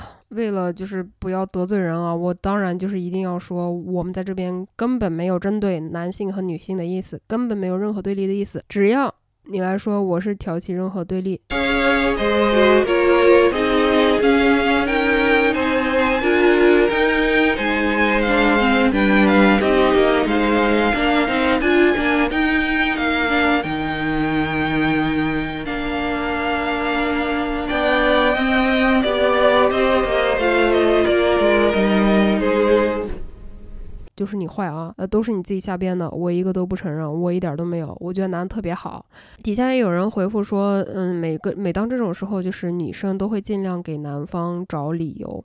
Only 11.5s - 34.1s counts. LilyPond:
<<
  \new Staff \with { instrumentName = "violin" } { \time 4/4 \tempo 4 = 89 f''4 dis''4 cis''4 dis''4 | f''4 g''4 gis''2 | g''4 gis''4 f''4 g''8 f''8 | dis''4 f''2 gis''4 |
g''4 f''4 g''2~ | g''4 f''2. | g''2 d''4 dis''4 | f''8 dis''8 d''4 dis''4 c''4 | }
  \new Staff \with { instrumentName = "violin" } { \time 4/4 cis''4 c''4 ais'4 gis'4~ | gis'4 ais'4 c''4 ais'4~ | ais'4 c''2 b'4 | g'4 c''4 ais'2~ |
ais'1~ | ais'1 | d''4 dis''4 d''4 c''4~ | c''4 ais'2 gis'4 | }
  \new Staff \with { instrumentName = "viola" } { \time 4/4 gis'4. fis'8 f'4 dis'4 | cis'4 dis'2 f'4 | dis'2 d'8 c'8 d'4 | dis'2 d'8 dis'8 f'8 d'8 |
dis'4. d'8 dis'2~ | dis'4 d'2.~ | d'4 c'4 g'2 | f'2 dis'2 | }
  \new Staff \with { instrumentName = "cello" } { \time 4/4 cis'4 gis4 ais4 c'4 | cis'2 c'4 d'4 | dis'4 gis2 g4 | c'8 ais8 gis4 ais8 c'8 d'8 ais8 |
dis'4 ais4 dis2~ | dis4 ais2. | b4 c'4 b4 c'8 ais8 | a4 ais8 gis8 g4 gis4 | }
>>